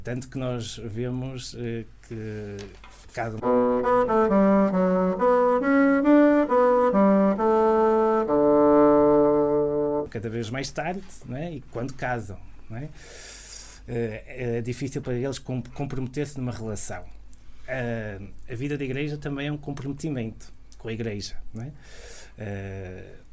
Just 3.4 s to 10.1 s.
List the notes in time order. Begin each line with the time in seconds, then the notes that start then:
3.41 B2
3.82 B3
4.07 A3
4.28 G3
4.71 F#3
5.18 B3
5.60 C#4
6.03 D4
6.48 B3
6.92 G3
7.37 A3
8.26 D3